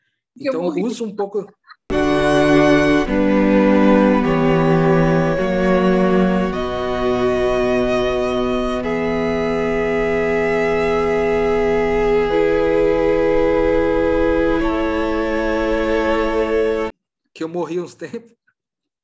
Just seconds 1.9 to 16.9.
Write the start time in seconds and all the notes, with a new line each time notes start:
1.90 D3 D4 F#4 F#5
3.05 G3 B3 D4 B4
4.22 E3 G4 C#5
5.37 F#3 A#3 F#4
6.52 B2 B3 D#5
8.83 E3 G#4 E5
12.29 E4 B4
14.59 A3 A4 C#5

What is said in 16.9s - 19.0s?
que eu morri uns tempos.